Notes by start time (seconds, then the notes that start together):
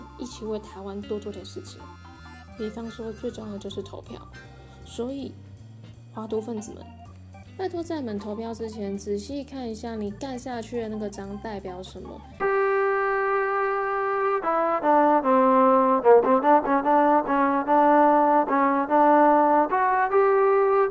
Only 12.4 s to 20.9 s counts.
12.40 G4
14.42 E4
14.82 D4
15.23 C4
16.02 A#3
16.24 C4
16.41 D4
16.65 C#4
16.83 D4
17.26 C#4
17.66 D4
18.48 C#4
18.88 D4
19.70 F#4
20.10 G4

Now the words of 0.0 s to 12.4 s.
一起为台湾多做点事情，比方说最重要的就是投票。所以，华都分子们，拜托在你们投票之前仔细看一下你盖下去的那个章代表什么。